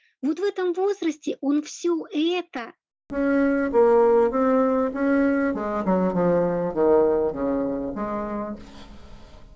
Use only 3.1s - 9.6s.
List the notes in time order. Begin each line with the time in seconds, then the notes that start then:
3.10 C#4
3.72 A#3
4.30 C4
4.93 C#4
5.54 G#3
5.85 F#3
6.13 F3
6.73 D#3
7.32 C#3
7.95 G#3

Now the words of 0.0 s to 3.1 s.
Вот в этом возрасте он все это